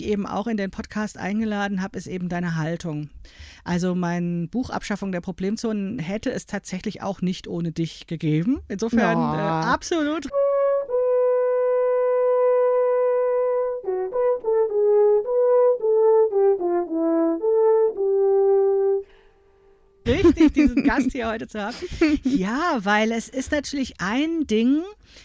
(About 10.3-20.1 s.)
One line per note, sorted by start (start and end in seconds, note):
10.30 10.85 C#5
10.88 13.84 B4
13.84 14.11 F#4
14.12 14.39 B4
14.43 14.69 A4
14.69 15.24 G#4
15.24 15.78 B4
15.79 16.30 A4
16.30 16.58 G4
16.59 16.86 F4
16.86 17.40 E4
17.40 17.94 A4
17.95 19.04 G4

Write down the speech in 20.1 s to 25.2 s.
richtig, diesen Gast hier heute zu haben. Ja, weil es ist natürlich ein Ding,